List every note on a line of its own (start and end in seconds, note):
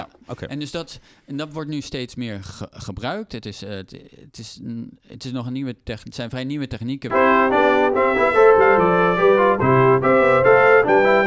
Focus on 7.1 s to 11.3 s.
7.10 7.53 C4
7.10 7.50 E4
7.10 8.33 G4
7.10 7.51 C5
7.50 7.95 B3
7.50 7.91 D4
7.50 7.93 D5
7.94 8.15 C4
7.94 8.57 E5
8.15 8.33 B3
8.15 8.34 E4
8.33 8.54 A3
8.33 9.16 A4
8.33 9.17 C5
8.56 8.76 G3
8.56 8.79 F5
8.76 9.18 F3
8.76 9.59 D5
9.16 9.60 G3
9.16 9.37 G4
9.16 9.60 B4
9.37 9.58 F4
9.59 10.02 C3
9.59 10.01 E4
9.59 10.02 G4
9.59 10.00 C5
10.01 10.20 C4
10.01 10.43 G4
10.01 10.85 C5
10.01 10.44 E5
10.20 10.41 B3
10.44 10.85 A3
10.44 10.83 A4
10.44 10.85 F5
10.83 11.27 G3
10.83 11.03 D4
10.83 11.27 B4
10.83 11.27 G5
11.03 11.24 E4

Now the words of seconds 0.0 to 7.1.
Ja. oké. En, dus dat, en dat wordt nu steeds meer ge- gebruikt. Het is, het, het, is, het is nog een nieuwe techniek. Het zijn vrij nieuwe technieken.